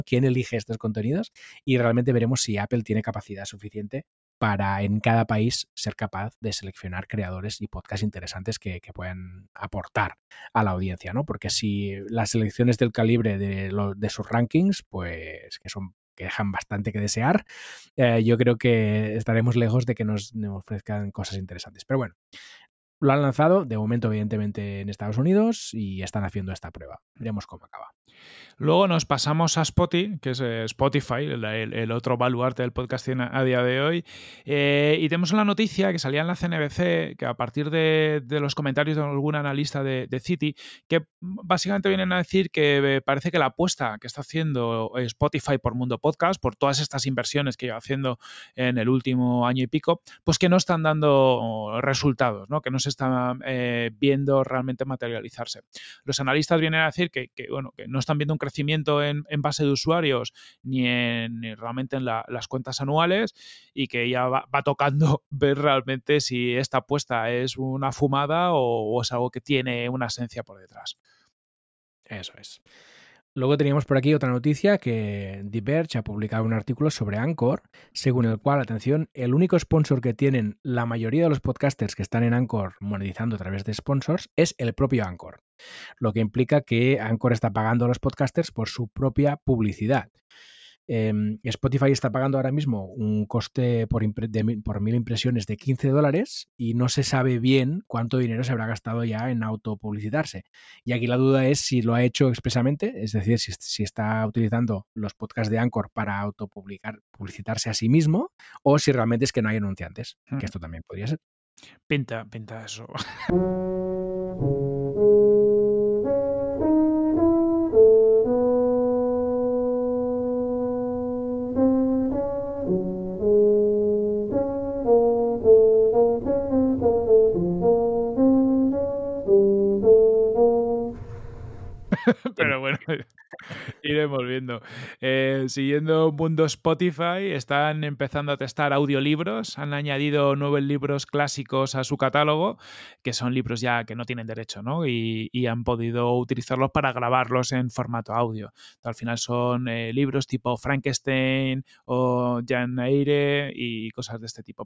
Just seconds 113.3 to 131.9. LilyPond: \new Staff \with { instrumentName = "tuba" } { \time 4/4 \tempo 4 = 109 fis2 cis4 gis4~ | gis4 cis'4 dis'4 e'4 | a4 b2.~ | b2. c'4 |
cis'4 fis4 gis2 | cis'4 ais4 a4 ais8 cis'8 | c'8 ais8 a8 f8 ais4 c'4 | cis'4 g4 a4 ais4 | }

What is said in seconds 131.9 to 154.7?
Pero bueno, iremos viendo. Eh, siguiendo Mundo Spotify, están empezando a testar audiolibros. Han añadido nuevos libros clásicos a su catálogo, que son libros ya que no tienen derecho, ¿no? Y, han podido utilizarlos para grabarlos en formato audio. Al final son eh, libros tipo Frankenstein o Jan Eyre y cosas de este tipo.